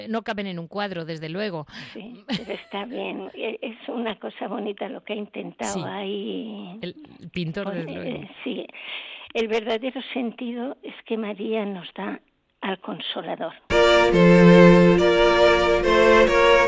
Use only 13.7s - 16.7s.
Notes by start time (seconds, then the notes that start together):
13.70 A#3 F4 A#4 D5
14.12 F3 A4 C5
14.97 A#3 A#4 D5
15.83 A3 C5
16.26 A#3 A#4 C#5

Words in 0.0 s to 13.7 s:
no caben en un cuadro, desde luego. Sí, pero está bien. E, es una cosa bonita lo que ha intentado ahí. El pintor, desde luego. Sí. El verdadero sentido es que María nos da al Consolador,